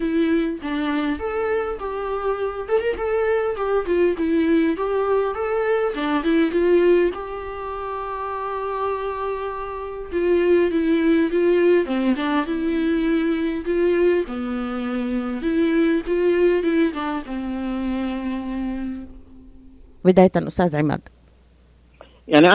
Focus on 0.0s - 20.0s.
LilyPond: \new Staff \with { instrumentName = "viola" } { \time 4/4 \tempo 4 = 101 e'4 d'4 a'4 g'4~ | g'8 a'16 ais'16 a'4 g'8 f'8 e'4 | g'4 a'4 d'8 e'8 f'4 | g'1~ |
g'4 f'4 e'4 f'4 | c'8 d'8 e'2 f'4 | b2 e'4 f'4 | e'8 d'8 c'2. | }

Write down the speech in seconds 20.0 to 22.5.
بداية أستاذ عماد؟ يعني